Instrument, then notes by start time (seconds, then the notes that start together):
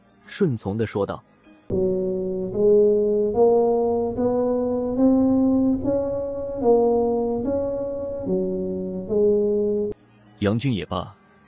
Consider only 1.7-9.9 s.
tuba
1.70 F#3
2.53 G#3
3.33 A#3
4.16 B3
4.96 C4
5.84 C#4
6.61 A#3
7.44 C#4
8.26 F#3
9.08 G#3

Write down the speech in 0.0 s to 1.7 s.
顺从的说道